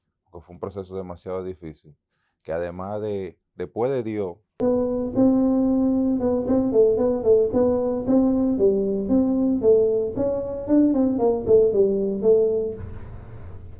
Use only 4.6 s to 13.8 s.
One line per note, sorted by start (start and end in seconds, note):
4.60 5.13 B3
5.15 6.20 C4
6.20 6.46 B3
6.47 6.72 C4
6.72 6.97 A3
6.97 7.23 B3
7.23 7.49 A3
7.53 8.05 B3
8.07 8.58 C4
8.58 9.08 G3
9.08 9.61 C4
9.61 10.14 A3
10.16 10.67 C#4
10.67 10.93 D4
10.93 11.18 C4
11.18 11.45 A#3
11.46 11.72 A3
11.73 12.22 G3
12.22 12.74 A3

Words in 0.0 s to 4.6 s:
fue un proceso demasiado difícil, que además de, después de Dios,